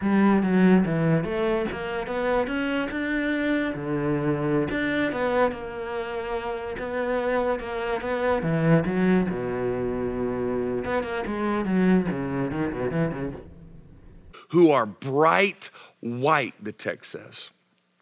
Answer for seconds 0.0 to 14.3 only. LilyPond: \new Staff \with { instrumentName = "cello" } { \time 4/4 \tempo 4 = 144 g4 fis4 e4 a4 | ais4 b4 cis'4 d'4~ | d'4 d2~ d16 d'8.~ | d'16 b4 ais2~ ais8.~ |
ais16 b2 ais4 b8.~ | b16 e4 fis4 b,4.~ b,16~ | b,2 b8 ais8 gis4 | fis4 cis4 dis8 b,8 e8 cis8 | }